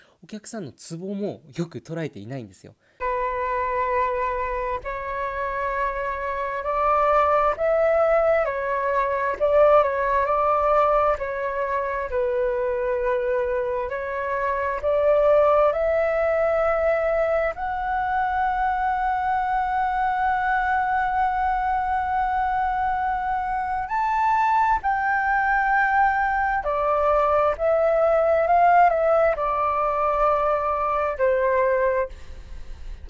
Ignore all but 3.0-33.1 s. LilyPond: \new Staff \with { instrumentName = "flute" } { \time 4/4 \tempo 4 = 66 b'2 cis''2 | d''4 e''4 cis''4 d''8 cis''8 | d''4 cis''4 b'2 | cis''4 d''4 e''2 |
fis''1~ | fis''2. a''4 | g''2 d''4 e''4 | f''8 e''8 d''2 c''4 | }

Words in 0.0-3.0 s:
お客さんのツボもよく捉えていないんですよ。